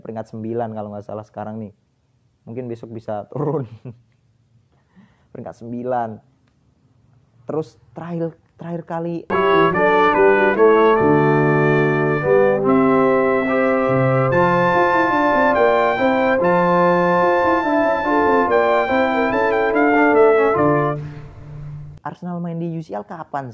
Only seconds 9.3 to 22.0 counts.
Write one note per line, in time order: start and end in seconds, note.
9.30 9.51 F#3
9.30 9.73 E4
9.30 9.73 G4
9.30 9.72 C#5
9.51 9.70 E3
9.70 10.12 F#3
9.70 10.56 D4
9.70 10.14 A4
9.70 10.14 D5
10.14 10.55 G3
10.14 10.35 G4
10.14 10.55 B4
10.35 10.52 F#4
10.52 10.97 A3
10.52 12.20 A3
10.52 10.94 E4
10.52 10.96 C#5
10.96 12.24 D3
10.96 12.22 F#4
10.96 12.62 D5
12.20 12.65 G3
12.20 12.61 B3
12.20 13.47 G4
12.61 13.45 C4
12.61 13.88 C4
12.61 14.31 E5
13.47 14.32 G4
13.47 15.14 C5
13.88 14.30 C3
14.31 14.72 F3
14.31 15.96 F4
14.31 15.54 A5
14.74 14.92 F4
14.92 15.10 E4
15.10 15.31 D4
15.10 15.98 D5
15.33 15.54 C4
15.54 15.98 A#3
15.54 16.38 G5
15.96 16.40 C4
15.96 16.38 E4
15.96 17.63 C5
16.40 17.21 F3
16.40 17.65 F4
16.40 18.50 A5
17.21 17.42 F4
17.43 17.63 E4
17.63 17.83 D4
17.63 18.04 E4
17.63 18.04 E5
17.83 18.03 C#4
18.03 18.24 D4
18.03 18.88 F4
18.03 18.47 A4
18.26 18.47 C4
18.47 18.89 A#3
18.47 18.87 D5
18.47 19.32 G5
18.87 19.31 C4
18.87 19.92 E4
18.87 19.08 C5
19.13 19.30 A#4
19.30 19.72 C#4
19.30 20.96 A4
19.30 19.51 A5
19.51 19.72 G5
19.72 20.12 D4
19.72 20.14 F5
19.94 20.35 D4
20.12 20.54 A3
20.12 20.56 E5
20.35 20.53 C#4
20.53 20.97 D3
20.53 20.94 F4
20.53 20.98 D5